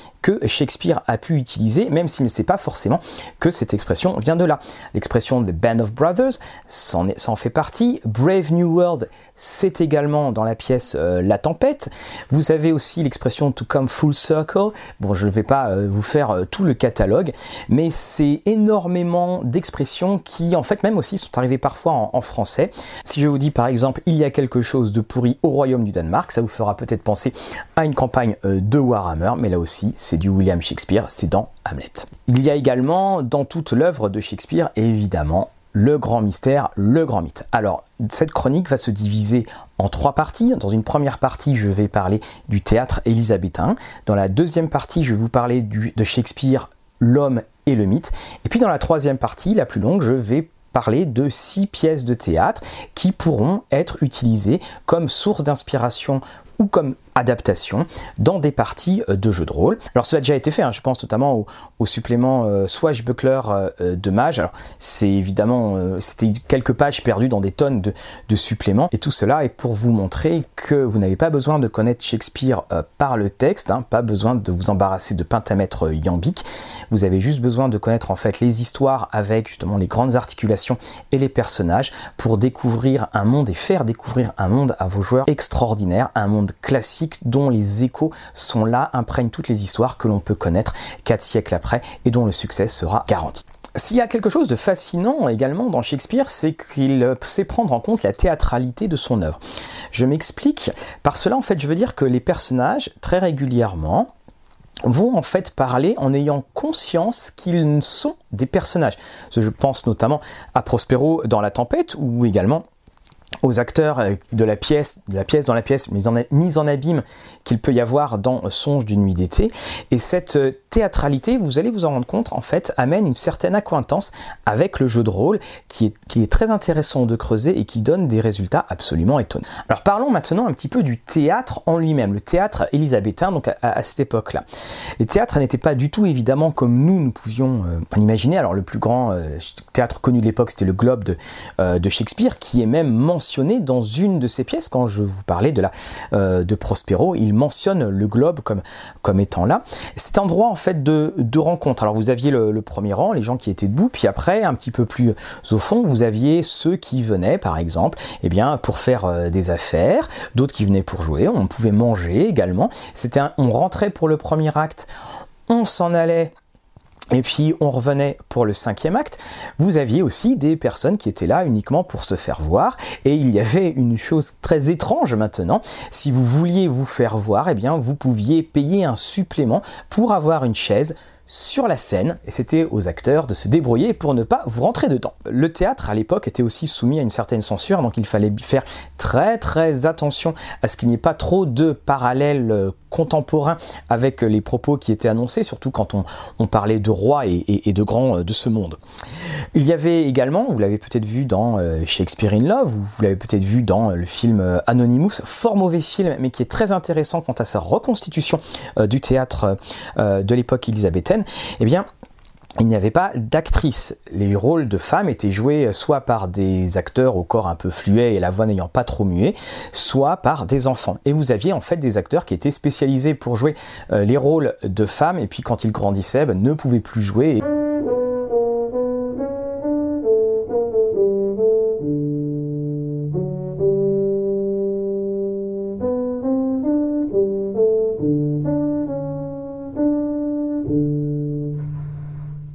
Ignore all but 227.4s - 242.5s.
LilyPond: \new Staff \with { instrumentName = "tuba" } { \time 4/4 \tempo 4 = 136 d'4 b4 ais4 b4 | cis'4 d'4 a4 ais8 a8 | g4 a4 d2~ | d4 fis4 g2~ |
g2. b4 | c'4 d'4 g4 a4 | d4 d'4 cis'2 | d'2 d2 | }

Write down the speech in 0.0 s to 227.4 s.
que Shakespeare a pu utiliser, même s'il ne sait pas forcément que cette expression vient de là. L'expression The Band of Brothers, ça en, fait partie. Brave New World, c'est également dans la pièce euh, La Tempête. Vous avez aussi l'expression To Come Full Circle. Bon, je ne vais pas euh, vous faire euh, tout le catalogue, mais c'est énormément d'expressions qui, en fait, même aussi sont arrivées parfois en français. Si je vous dis par exemple, il y a quelque chose de pourri au royaume du Danemark, ça vous fera peut-être penser à une campagne de Warhammer, mais là aussi, c'est du William Shakespeare, c'est dans Hamlet. Il y a également dans toute l'œuvre de Shakespeare, évidemment, le grand mystère, le grand mythe. Alors, cette chronique va se diviser en trois parties. Dans une première partie, je vais parler du théâtre élisabétain. Dans la deuxième partie, je vais vous parler de Shakespeare, l'homme et le mythe. Et puis dans la troisième partie, la plus longue, je vais parler de six pièces de théâtre qui pourront être utilisées comme source d'inspiration ou comme adaptation dans des parties euh, de jeux de rôle. Alors cela a déjà été fait, hein, je pense notamment au, supplément euh, Swashbuckler euh, de Mage. Alors c'est évidemment, c'était quelques pages perdues dans des tonnes de, suppléments, et tout cela est pour vous montrer que vous n'avez pas besoin de connaître Shakespeare par le texte, hein, pas besoin de vous embarrasser de pentamètres yambiques, vous avez juste besoin de connaître en fait les histoires avec justement les grandes articulations et les personnages pour découvrir un monde et faire découvrir un monde à vos joueurs extraordinaire, un monde classique dont les échos sont là, imprègnent toutes les histoires que l'on peut connaître quatre siècles après et dont le succès sera garanti. S'il y a quelque chose de fascinant également dans Shakespeare, c'est qu'il sait prendre en compte la théâtralité de son œuvre. Je m'explique. Par cela, en fait, je veux dire que les personnages, très régulièrement, vont en fait parler en ayant conscience qu'ils sont des personnages. Je pense notamment à Prospero dans La Tempête ou également aux acteurs euh, de la pièce, de la pièce dans la pièce, mise en, mise en abîme qu'il peut y avoir dans Songe d'une nuit d'été. Et cette euh, théâtralité, vous allez vous en rendre compte, en fait, amène une certaine acquaintance avec le jeu de rôle qui est, qui est très intéressant de creuser et qui donne des résultats absolument étonnants. Alors parlons maintenant un petit peu du théâtre en lui-même, le théâtre élisabétain, donc à, cette époque-là. Les théâtres n'étaient pas du tout évidemment comme nous, nous pouvions euh, imaginer. Alors le plus grand théâtre connu de l'époque, c'était le Globe de, de Shakespeare, qui est même mentionné dans une de ses pièces, quand je vous parlais de, la, euh, de Prospero, il mentionne le globe comme, comme étant là. C'est un endroit en fait de, de rencontre. Alors vous aviez le, premier rang, les gens qui étaient debout, puis après, un petit peu plus au fond, vous aviez ceux qui venaient, par exemple, eh bien, pour faire euh, des affaires, d'autres qui venaient pour jouer, on pouvait manger également. C'était on rentrait pour le premier acte, on s'en allait et puis on revenait pour le cinquième acte, vous aviez aussi des personnes qui étaient là uniquement pour se faire voir. Et il y avait une chose très étrange maintenant, si vous vouliez vous faire voir, eh bien vous pouviez payer un supplément pour avoir une chaise sur la scène, et c'était aux acteurs de se débrouiller pour ne pas vous rentrer dedans. Le théâtre à l'époque était aussi soumis à une certaine censure, donc il fallait faire très très attention à ce qu'il n'y ait pas trop de parallèles euh, contemporains avec les propos qui étaient annoncés, surtout quand on, parlait de rois et, de grands euh, de ce monde. Il y avait également, vous l'avez peut-être vu dans euh, Shakespeare in Love, ou vous l'avez peut-être vu dans le film Anonymous, fort mauvais film, mais qui est très intéressant quant à sa reconstitution du théâtre de l'époque élisabéthaine eh bien, il n'y avait pas d'actrices. Les rôles de femmes étaient joués soit par des acteurs au corps un peu fluet et la voix n'ayant pas trop mué, soit par des enfants. Et vous aviez en fait des acteurs qui étaient spécialisés pour jouer euh, les rôles de femmes et puis quand ils grandissaient, ben, ne pouvaient plus jouer